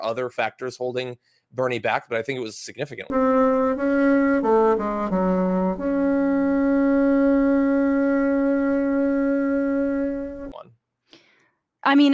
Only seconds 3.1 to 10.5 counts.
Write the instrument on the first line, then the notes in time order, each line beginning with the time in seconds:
bassoon
3.10 C4
3.76 C#4
4.42 A3
4.77 G#3
5.10 F#3
5.77 C#4